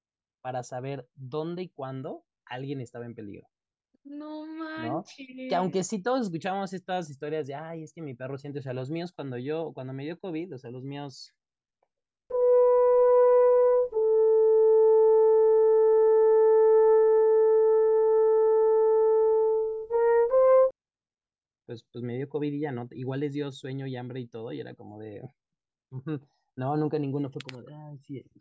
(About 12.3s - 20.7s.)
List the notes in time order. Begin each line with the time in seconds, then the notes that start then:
12.30 B4
13.92 A4
19.90 A#4
20.30 C5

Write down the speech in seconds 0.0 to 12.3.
para saber dónde y cuándo alguien estaba en peligro, No ¿no? Que manches. aunque sí todos escuchamos estas historias de, ay, es que mi perro siente, o sea, los míos cuando yo, cuando me dio COVID, o sea, los míos,